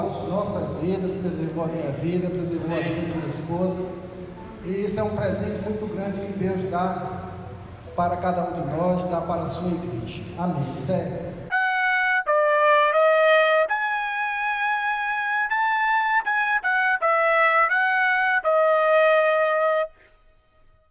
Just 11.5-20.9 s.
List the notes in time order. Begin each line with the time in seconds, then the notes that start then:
11.50 F#5
12.26 D5
12.93 D#5
13.69 G#5
15.49 A5
16.24 G#5
16.62 F#5
17.01 E5
17.69 F#5
18.43 D#5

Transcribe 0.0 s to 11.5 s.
as nossas vidas, preservou a minha vida, preservou a vida da minha esposa. E isso é um presente muito grande que Deus dá para cada um de nós, dá para a sua igreja. Amém. Isso é